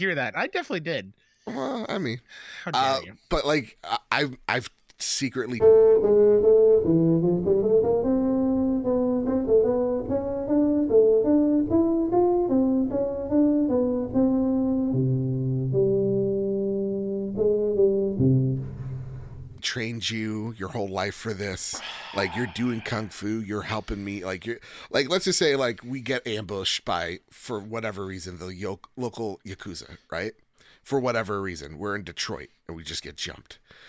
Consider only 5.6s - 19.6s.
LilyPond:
\new Staff \with { instrumentName = "tuba" } { \time 4/4 \tempo 4 = 148 a4 gis4 a4 e4 | f8 g8 a8 ais8 c'2 | b4 c'8 a8 b4 cis'4 | d'4 a4 d'4 e'4 |
f'4 c'4 cis'4 d'4 | b4 c'2 c4~ | c4 g2.~ | g4 gis4 g4 c4 | }